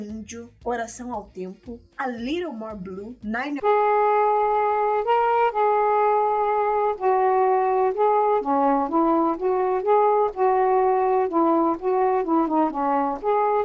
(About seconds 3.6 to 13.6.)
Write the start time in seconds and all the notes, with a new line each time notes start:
3.62 G#4
5.04 A#4
5.51 G#4
6.97 F#4
7.94 G#4
8.41 C#4
8.88 E4
9.37 F#4
9.82 G#4
10.33 F#4
11.28 E4
11.79 F#4
12.24 E4
12.47 D#4
12.70 C#4
13.21 G#4